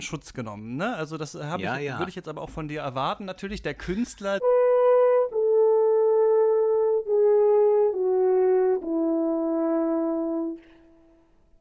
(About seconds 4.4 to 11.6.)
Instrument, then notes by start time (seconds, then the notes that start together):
horn
4.40 B4
5.31 A4
7.05 G#4
7.93 F#4
8.81 E4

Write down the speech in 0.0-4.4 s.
Schutz genommen, ne? Also das ja, ich, ja. würde ich jetzt aber auch von dir erwarten. Natürlich der Künstler,